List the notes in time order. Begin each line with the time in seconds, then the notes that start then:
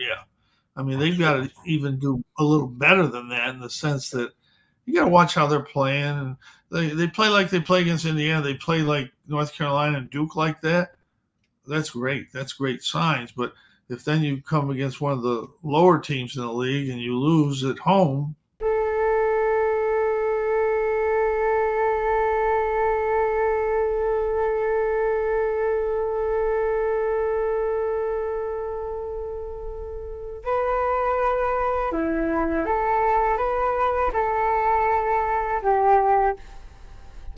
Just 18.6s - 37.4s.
18.60 A4
30.44 B4
31.91 E4
32.65 A4
33.37 B4
34.13 A4
35.62 G4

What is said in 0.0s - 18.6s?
Yeah, I mean, they've got to even do a little better than that in the sense that you got to watch how they're playing. And they they play like they play against Indiana. They play like North Carolina and Duke like that. That's great. That's great signs. But if then you come against one of the lower teams in the league and you lose at home,